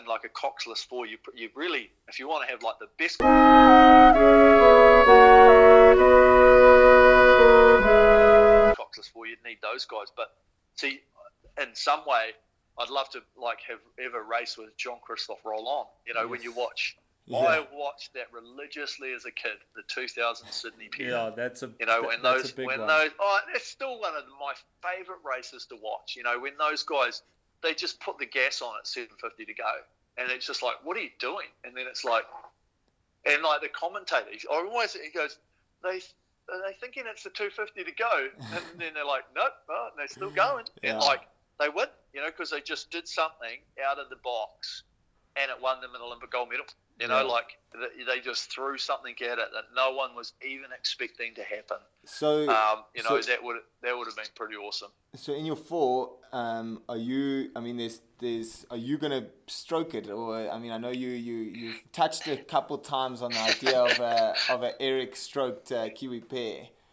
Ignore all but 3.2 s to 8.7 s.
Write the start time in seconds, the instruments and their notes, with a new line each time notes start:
3.20 bassoon C4, clarinet D#4, oboe D#5, flute G#5
3.67 flute F#5
4.12 bassoon C#4, clarinet G#4, oboe C#5, flute E5
4.58 bassoon B3
5.05 bassoon A#3, clarinet F#4, flute F#5
5.48 flute E5
5.96 bassoon B3, oboe B4, flute D#5
7.36 bassoon A#3
7.78 bassoon G#3, clarinet G#4, flute E5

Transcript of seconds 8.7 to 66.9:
Coxless four, you'd need those guys. But see, in some way, I'd love to like have ever race with Jean Christophe Rolland. You know, when you watch. I watched that religiously as a kid, the 2000 Sydney pair. Yeah, that's a You know, when that's those when one. those oh, it's still one of my favourite races to watch. You know, when those guys they just put the gas on at 750 to go, and it's just like, what are you doing? And then it's like, and like the commentator, I always he goes, they are they thinking it's the 250 to go, and then they're like, nope, oh, and they're still going, Yeah. and like they win, you know, because they just did something out of the box, and it won them an Olympic gold medal. You know, Yeah. like they just threw something at it that no one was even expecting to happen. So, Um, you know, so, that would that would have been pretty awesome. so in your four, um, are you? I mean, there's, there's. Are you gonna stroke it, or I mean, I know you, you, you've touched a couple times on the idea of a, of a Eric stroked uh, Kiwi pair,